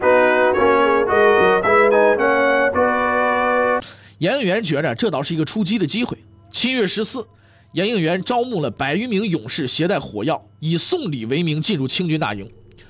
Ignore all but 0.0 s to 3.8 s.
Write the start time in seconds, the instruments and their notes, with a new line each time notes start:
0.00 tuba B3, trombone D#4, horn F#4, trumpet B4
0.53 tuba A#3, trombone C#4, trumpet C#5
0.82 horn G#4
1.06 tuba G#3, trombone F#4, horn A#4, trumpet D#5
1.39 tuba F#3
1.62 tuba G#3, trombone E4, horn B4, trumpet E5
1.90 trombone D#4, trumpet G#5
2.16 tuba A#3, trombone C#4, horn C#5, trumpet F#5
2.74 tuba B3, trombone F#4, horn B4, trumpet D5